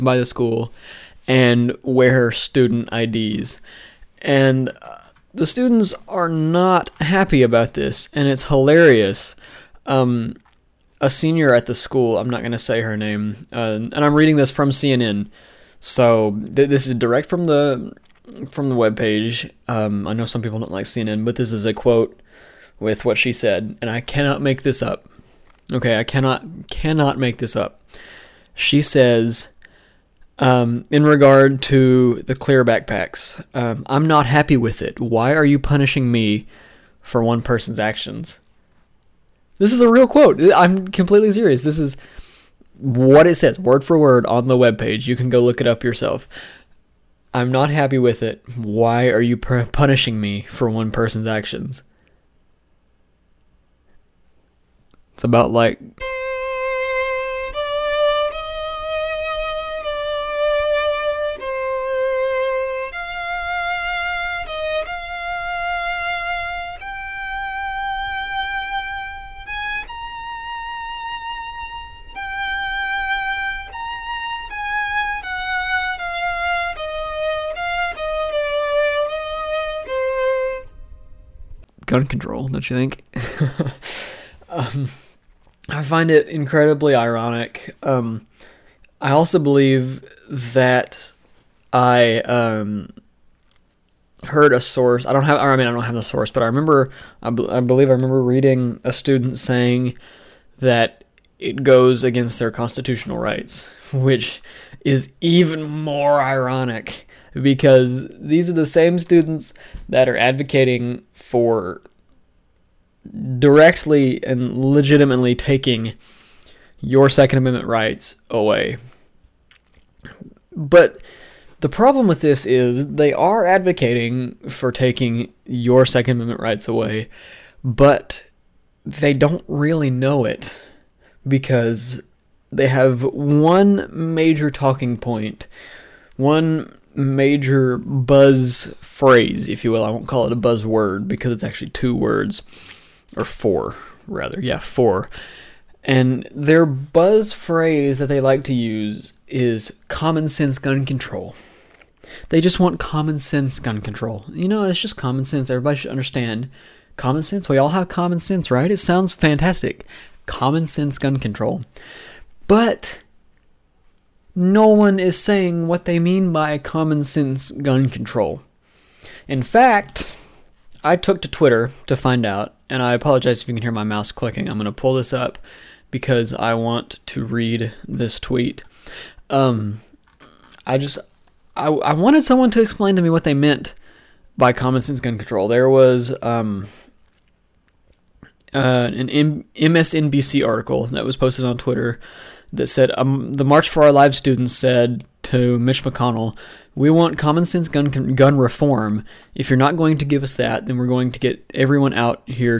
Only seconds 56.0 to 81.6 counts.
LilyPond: \new Staff \with { instrumentName = "violin" } { \time 4/4 \tempo 4 = 78 c''2 d''4 dis''4~ | dis''4 d''2 c''4~ | c''4 f''2 dis''8 f''8~ | f''2 g''2~ |
g''4. gis''8 ais''2~ | ais''4 g''2 ais''4 | gis''4 fis''4 f''4 dis''4 | f''8 dis''8 d''4 dis''4 c''4 | }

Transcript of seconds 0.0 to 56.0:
by the school and wear student IDs. And uh, the students are not happy about this, and it's hilarious. Um, a senior at the school, I'm not going to say her name, uh, and I'm reading this from CNN. So th- this is direct from the from the webpage. Um, I know some people don't like CNN, but this is a quote with what she said, and I cannot make this up. Okay, I cannot cannot make this up. She says, um, in regard to the clear backpacks, um, I'm not happy with it. Why are you punishing me for one person's actions? This is a real quote. I'm completely serious. This is what it says, word for word, on the webpage. You can go look it up yourself. I'm not happy with it. Why are you punishing me for one person's actions? It's about like